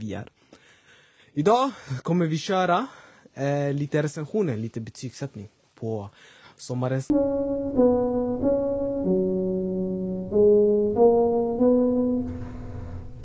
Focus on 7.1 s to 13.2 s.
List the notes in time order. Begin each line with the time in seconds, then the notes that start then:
7.10 C#4
7.76 B3
8.42 C#4
9.04 F#3
10.31 G#3
10.95 A#3
11.58 B3